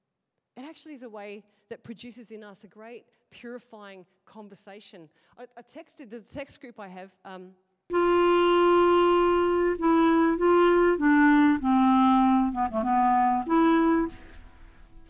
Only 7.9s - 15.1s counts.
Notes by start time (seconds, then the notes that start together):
7.90 F4
9.78 E4
10.37 F4
10.97 D4
11.59 C4
12.52 B3
12.71 A3
12.82 B3
13.46 E4